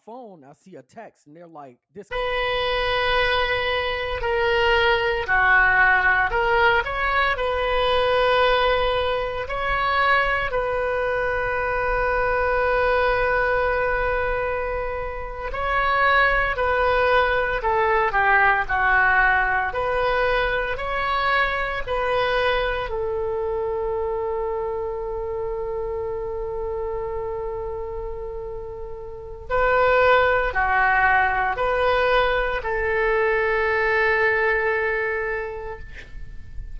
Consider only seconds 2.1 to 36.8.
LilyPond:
\new Staff \with { instrumentName = "oboe" } { \time 4/4 \tempo 4 = 57 b'2 ais'4 fis'4 | ais'8 cis''8 b'2 cis''4 | b'1~ | b'8. cis''4 b'4 a'8 g'8 fis'16~ |
fis'8. b'4 cis''4 b'4 a'16~ | a'1~ | a'2 b'4 fis'4 | b'4 a'2. | }